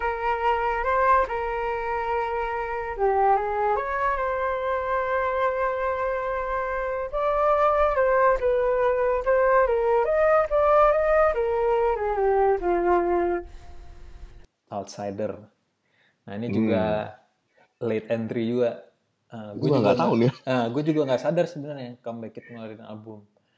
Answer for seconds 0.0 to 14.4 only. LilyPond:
\new Staff \with { instrumentName = "flute" } { \time 4/4 \tempo 4 = 143 ais'2 c''4 ais'4~ | ais'2. g'4 | gis'4 cis''4 c''2~ | c''1~ |
c''4 d''2 c''4 | b'2 c''4 ais'4 | dis''4 d''4 dis''4 ais'4~ | ais'8 gis'8 g'4 f'2 | }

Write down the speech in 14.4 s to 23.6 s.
Outsider. Nah ini juga late entry juga. Uh, Gua nggak tahu nih. gue juga nggak sadar sebenarnya Comeback Kid ngeluarin album.